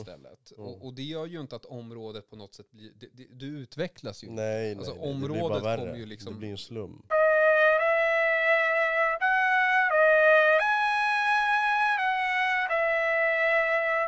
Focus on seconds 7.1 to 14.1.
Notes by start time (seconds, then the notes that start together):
7.10 D#5
7.78 E5
9.20 F#5
9.90 D#5
10.59 G#5
11.98 F#5
12.69 E5